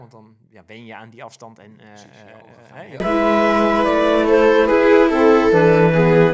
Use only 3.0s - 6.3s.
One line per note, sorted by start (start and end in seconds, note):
3.00 3.86 G#3
3.00 5.09 E4
3.00 4.25 B4
3.00 3.84 E5
3.84 4.69 A3
3.84 4.26 D5
4.27 4.67 A4
4.27 4.66 C5
4.66 5.52 E4
4.66 5.08 G#4
4.66 5.08 B4
5.09 5.49 C4
5.09 5.92 A4
5.09 5.52 A4
5.49 6.33 E3
5.49 5.91 D4
5.49 6.33 B4
5.92 6.33 B3
5.92 6.33 G#4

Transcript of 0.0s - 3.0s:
Want dan ja, wen je aan die afstand en Precies, je ogen gaan je heel